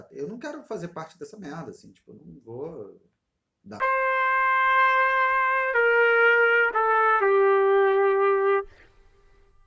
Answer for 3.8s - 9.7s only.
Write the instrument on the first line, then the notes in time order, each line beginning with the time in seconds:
trumpet
3.80 C5
5.74 A#4
6.73 A4
7.20 G4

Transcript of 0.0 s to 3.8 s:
eu não quero fazer parte dessa merda, assim, tipo, eu não vou dar